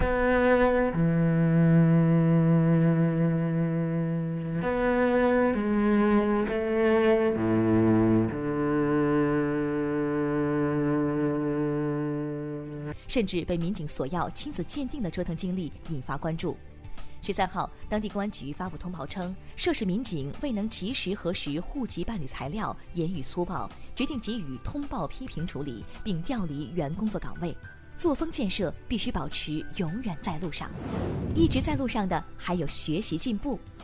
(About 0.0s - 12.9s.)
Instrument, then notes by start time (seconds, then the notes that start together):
cello
0.00 B3
0.93 E3
4.62 B3
5.54 G#3
6.48 A3
7.36 A2
8.31 D3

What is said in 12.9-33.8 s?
甚至被民警索要亲子鉴定的折腾经历引发关注。十三号，当地公安局发布通报称，涉事民警未能及时核实户籍办理材料，言语粗暴，决定给予通报批评处理，并调离原工作岗位。作风建设必须保持永远在路上，一直在路上的还有学习进步。